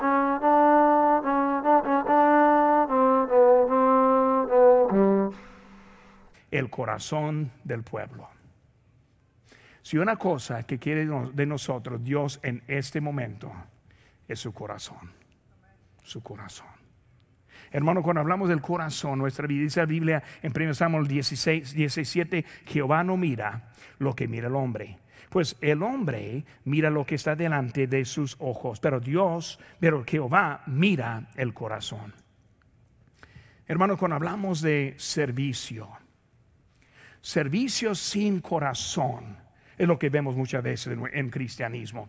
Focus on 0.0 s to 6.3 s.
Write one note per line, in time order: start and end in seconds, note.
0.00 0.40 C#4
0.40 1.22 D4
1.22 1.63 C#4
1.63 1.83 D4
1.84 2.05 C#4
2.07 2.88 D4
2.88 3.28 C4
3.28 3.67 B3
3.67 4.48 C4
4.48 4.89 B3
4.90 5.31 G3